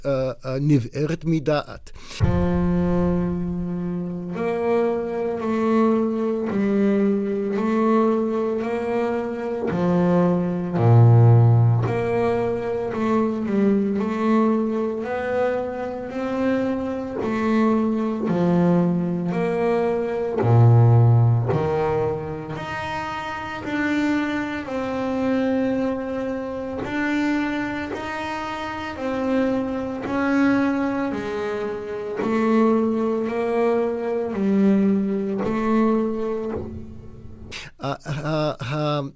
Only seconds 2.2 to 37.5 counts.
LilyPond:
\new Staff \with { instrumentName = "double bass" } { \time 4/4 \tempo 4 = 56 f2 ais4 a4 | g4 a4 ais4 f4 | ais,4 ais4 a8 g8 a4 | b4 c'4 a4 f4 |
ais4 ais,4 dis4 dis'4 | d'4 c'2 d'4 | dis'4 c'4 cis'4 gis4 | a4 ais4 g4 a4 | }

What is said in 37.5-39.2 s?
Uh, uh, uh,